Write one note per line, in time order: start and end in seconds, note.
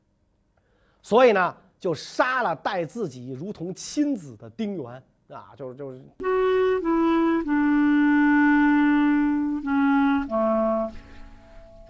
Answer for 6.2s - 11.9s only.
6.20 6.81 F#4
6.81 7.43 E4
7.44 9.62 D4
9.62 10.24 C#4
10.27 10.89 A3